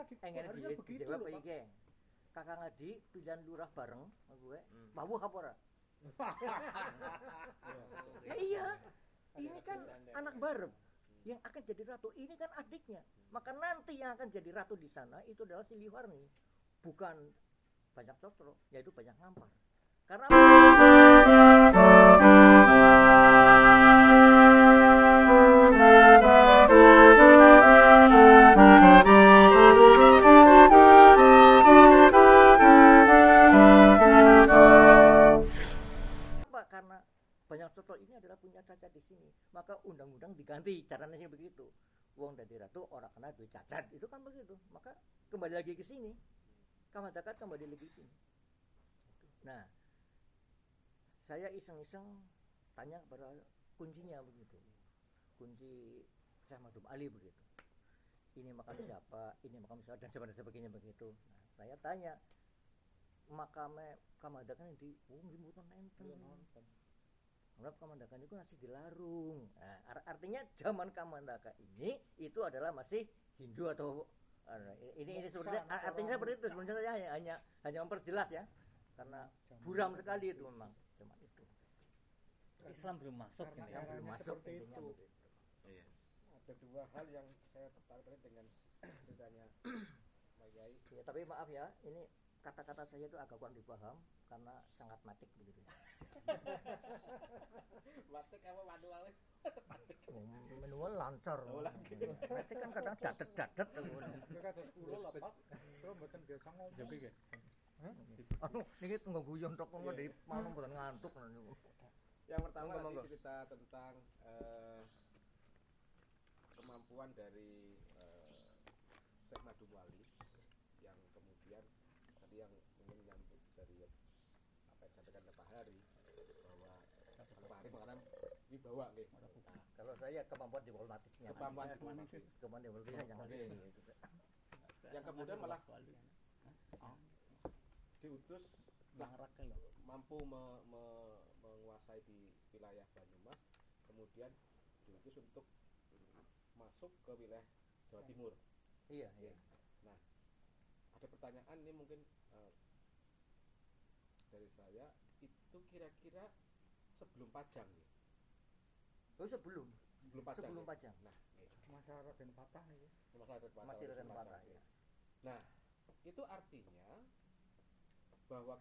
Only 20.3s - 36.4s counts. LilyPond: <<
  \new Staff \with { instrumentName = "flute" } { \time 4/4 \tempo 4 = 127 c''4 d''4 e''4 d''4 | b'4 e''2.~ | e''2.~ e''8 f''8~ | f''8 e''8 d''8 c''4 d''4 e''8~ |
e''8 fis''4 g''4 ais''4.~ | ais''4 a''4 g''4 a''4~ | a''4 g''2 fis''4 | e''2 d''2 | }
  \new Staff \with { instrumentName = "oboe" } { \time 4/4 g'2. a'4 | g'1~ | g'2.~ g'8 a'8~ | a'8 b'4 a'4. g'4~ |
g'8 a'4 ais'8 c''8 d''4 c''8 | ais'8 e''16 dis''16 d''8 c''8 ais'4 dis''4 | d''8 c''8 b'4 a'2 | b'4 a'8 g'8 fis'2 | }
  \new Staff \with { instrumentName = "clarinet" } { \time 4/4 e'4 d'4 c'4 a4 | d'4 c'2.~ | c'1~ | c'8 b4 e'4 d'4 c'8~ |
c'4. d'4 g'4.~ | g'4. fis'8 g'2 | fis'4 g'4 e'4 d'4~ | d'4 cis'4 a2 | }
  \new Staff \with { instrumentName = "bassoon" } { \time 4/4 c'4 b4 c'4 fis4 | g4 c2. | c'2~ c'8 b4 a8~ | a8 gis4 a4 b4 c'8~ |
c'8 a4 g8 fis8 g4 a8 | ais8 c'8 d'4 dis'4 c'4 | d'4 e'4 cis'4 d'4 | g4 a4 d2 | }
>>